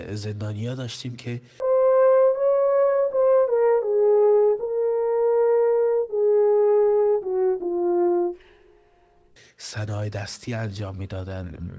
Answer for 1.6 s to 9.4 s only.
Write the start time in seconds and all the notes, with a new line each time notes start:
1.60 C5
2.35 C#5
3.11 C5
3.48 A#4
3.82 G#4
4.59 A#4
6.09 G#4
7.21 F#4
7.60 F4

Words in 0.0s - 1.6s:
زندانی ها داشتیم که